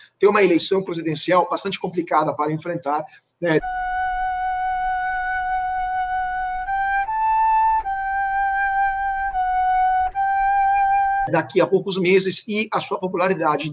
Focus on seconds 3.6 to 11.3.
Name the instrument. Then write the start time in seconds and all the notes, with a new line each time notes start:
flute
3.60 F#5
6.66 G5
7.05 A5
7.83 G5
9.31 F#5
10.14 G5